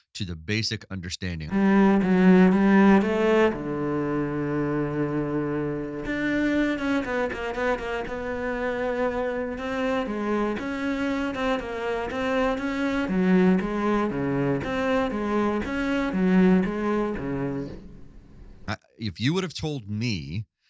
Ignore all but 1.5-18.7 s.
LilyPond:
\new Staff \with { instrumentName = "cello" } { \time 4/4 \tempo 4 = 119 g4 fis4 g4 a4 | d1~ | d4 d'4. cis'8 b8 ais8 | b8 ais8 b2. |
c'4 gis4 cis'4. c'8 | ais4 c'4 cis'4 fis4 | gis4 cis4 c'4 gis4 | cis'4 fis4 gis4 cis4 | }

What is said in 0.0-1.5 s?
to the basic understanding.